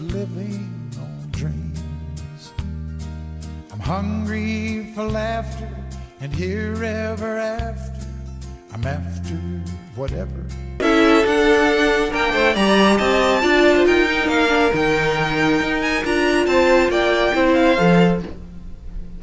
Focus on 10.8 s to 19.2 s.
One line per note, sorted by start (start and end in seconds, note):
10.80 11.23 C#4
10.80 11.23 E4
10.80 12.10 A4
10.80 11.25 E5
11.23 12.53 D4
11.23 12.13 D4
11.23 12.13 F#5
12.10 12.33 A#3
12.10 12.32 A#4
12.10 12.55 G5
12.33 12.55 A3
12.33 12.53 C5
12.53 12.98 G3
12.53 13.41 G4
12.53 12.96 D5
12.53 12.97 A#5
12.96 13.42 C4
12.96 13.40 D#5
12.96 13.84 A5
13.41 13.85 D4
13.41 14.06 F4
13.41 13.75 D5
13.76 13.86 C5
13.85 14.27 D#4
13.85 16.46 A#4
13.85 14.28 G5
14.06 14.48 D#4
14.27 14.71 A#3
14.27 14.71 F5
14.48 14.69 D4
14.73 15.60 D#3
14.73 16.04 D#4
14.73 15.81 G5
15.60 16.03 D#4
15.81 16.03 G#5
16.04 16.46 D4
16.04 17.34 F4
16.04 16.46 A#5
16.46 16.88 C4
16.46 16.91 C5
16.46 16.89 A5
16.88 17.32 A#3
16.88 17.34 D5
16.88 17.53 G5
17.34 17.77 C4
17.34 17.77 E4
17.34 18.21 C5
17.53 18.18 F5
17.77 18.22 F3
17.77 18.20 A4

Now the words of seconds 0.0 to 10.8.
living on dreams. I'm hungry for laughter and here ever after. I'm after whatever